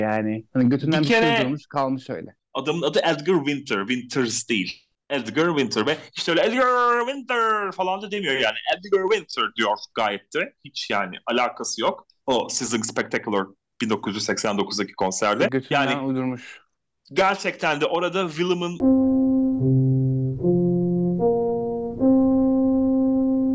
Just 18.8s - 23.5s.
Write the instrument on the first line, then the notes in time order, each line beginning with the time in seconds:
tuba
18.80 C4
19.59 C3
20.42 F3
21.18 A#3
21.99 C4